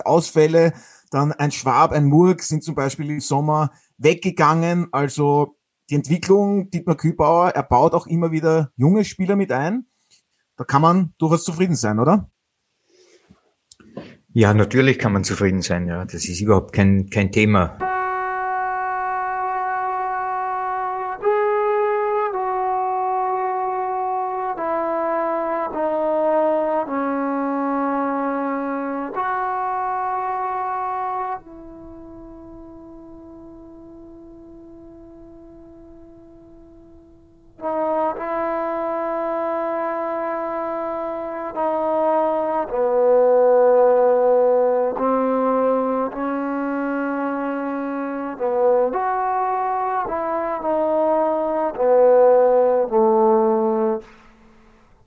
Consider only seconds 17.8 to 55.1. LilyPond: \new Staff \with { instrumentName = "trombone" } { \time 4/4 \tempo 4 = 53 fis'2. gis'4 | fis'2 e'4 dis'4 | cis'2 fis'2 | e'1~ |
e'4. dis'8 e'2~ | e'4 dis'4 b2 | c'4 cis'2 b8 fis'8~ | fis'8 e'8 dis'4 b4 a4 | }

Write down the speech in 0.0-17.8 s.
Ausfälle. Dann ein Schwab, ein Murg sind zum Beispiel im Sommer weggegangen. Also die Entwicklung, Dietmar Kübauer, er baut auch immer wieder junge Spieler mit ein. Da kann man durchaus zufrieden sein, oder? Ja, natürlich kann man zufrieden sein. Ja, das ist überhaupt kein, kein Thema.